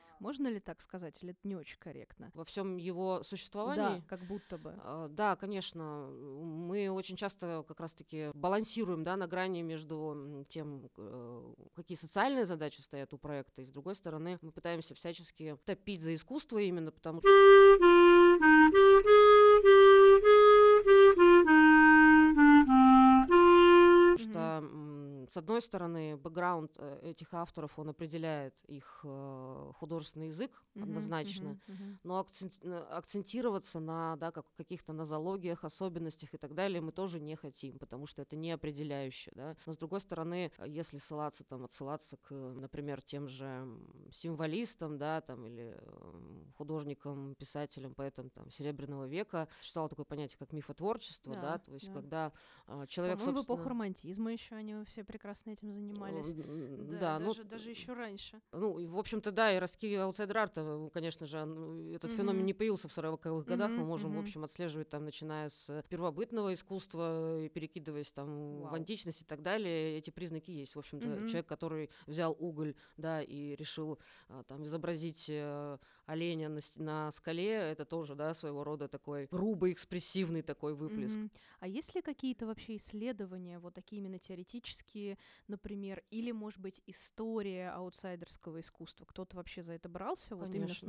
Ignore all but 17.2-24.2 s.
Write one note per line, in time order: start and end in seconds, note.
17.23 17.78 G4
17.78 18.39 F4
18.39 18.69 D#4
18.71 19.02 G4
19.03 19.62 G#4
19.62 20.21 G4
20.21 20.81 G#4
20.84 21.14 G4
21.16 21.44 F4
21.44 22.34 D#4
22.34 22.64 D4
22.64 23.25 C4
23.28 24.16 F4